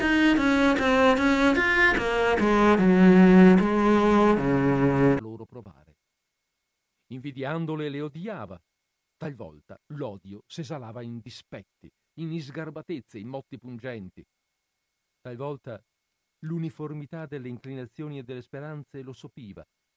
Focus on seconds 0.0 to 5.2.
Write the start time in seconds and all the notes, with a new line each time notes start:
0.00 D#4
0.36 C#4
0.79 C4
1.17 C#4
1.56 F4
1.97 A#3
2.39 G#3
2.78 F#3
3.59 G#3
4.37 C#3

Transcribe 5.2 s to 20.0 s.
loro provare. Invidiandole le odiava, talvolta l'odio s'esalava in dispetti, in isgarbatezze, in motti pungenti. Talvolta l'uniformità delle inclinazioni e delle speranze lo sopiva